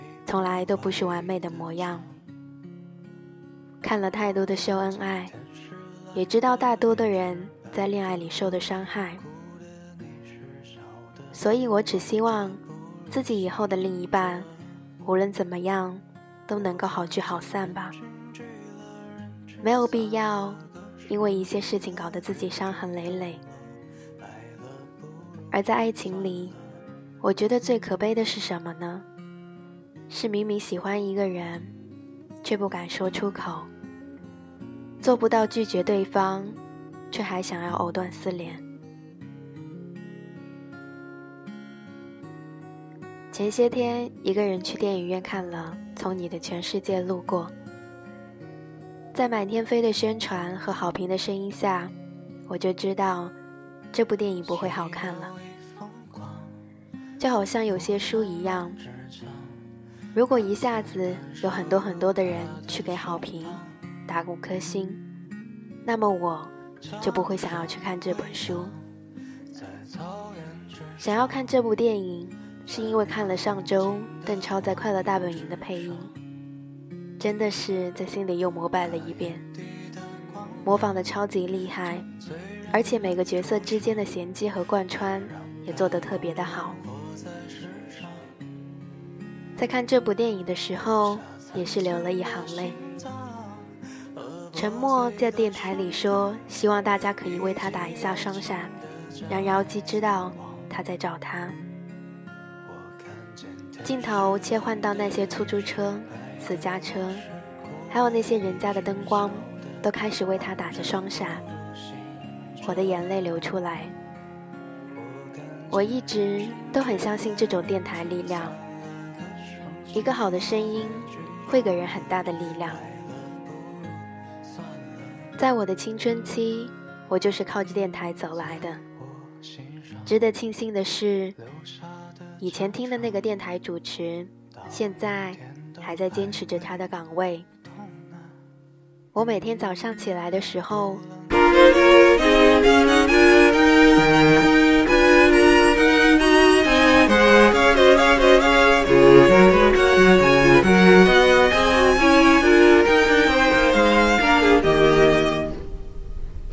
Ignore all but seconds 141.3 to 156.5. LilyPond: <<
  \new Staff \with { instrumentName = "violin" } { \time 4/4 \tempo 4 = 135 ais'8 c''8 cis''4 dis''4 f''8 fis''8 | gis''4 g''2. | gis''4 ais''4 fis''4 ais''4 | gis''4 fis''4 f''8 dis''8 f''8 dis''8 |
f''4 cis''2 fis''4 | gis''4 fis''2 gis''4~ | gis''2 g''2 | f''2 dis''2 | }
  \new Staff \with { instrumentName = "violin" } { \time 4/4 f'4 ais'4 gis'2 | ais'1 | b'4 ais'2 dis''4~ | dis''4 c''4 cis''8 c''8 cis''8 c''8 |
cis''4 gis'4 ais'8 b'8 cis''4~ | cis''8. b'16 ais'4 dis''2 | cis''4 ais'2 c''4~ | c''4 ais'8 gis'8 g'2 | }
  \new Staff \with { instrumentName = "viola" } { \time 4/4 d'8 dis'8 f'4 dis'4 cis'8 dis'8 | f'4 dis'2. | f'2 dis'4 fis'4 | dis'4 gis'4. fis'8 gis'8 fis'8 |
gis'4 f'4 fis'2~ | fis'8 f'8 fis'2 gis'8 fis'8 | e'4 f'4 dis'2~ | dis'4 d'4 ais2 | }
  \new Staff \with { instrumentName = "cello" } { \time 4/4 ais2 c'4 cis'4 | d'4 dis'4 dis4 dis'4 | d'2 dis'2 | c'4 gis4 cis'2~ |
cis'4 cis4 fis8 gis8 ais8 fis8 | cis4 fis4 b4 c'4 | cis'4 d'4 dis'8 d'8 c'8 ais8 | gis4 ais4 dis2 | }
>>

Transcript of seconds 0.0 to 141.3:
从来都不是完美的模样。看了太多的秀恩爱，也知道大多的人在恋爱里受的伤害，所以我只希望自己以后的另一半，无论怎么样，都能够好聚好散吧。没有必要因为一些事情搞得自己伤痕累累。而在爱情里，我觉得最可悲的是什么呢？是明明喜欢一个人，却不敢说出口，做不到拒绝对方，却还想要藕断丝连。前些天一个人去电影院看了《从你的全世界路过》，在满天飞的宣传和好评的声音下，我就知道这部电影不会好看了，就好像有些书一样。如果一下子有很多很多的人去给好评打五颗星，那么我就不会想要去看这本书。想要看这部电影，是因为看了上周邓超在《快乐大本营》的配音，真的是在心里又膜拜了一遍，模仿的超级厉害，而且每个角色之间的衔接和贯穿也做得特别的好。在看这部电影的时候，也是流了一行泪。沉默在电台里说：“希望大家可以为他打一下双闪，让妖姬知道他在找他。”镜头切换到那些出租车、私家车，还有那些人家的灯光，都开始为他打着双闪。我的眼泪流出来。我一直都很相信这种电台力量。一个好的声音会给人很大的力量。在我的青春期，我就是靠着电台走来的。值得庆幸的是，以前听的那个电台主持，现在还在坚持着他的岗位。我每天早上起来的时候，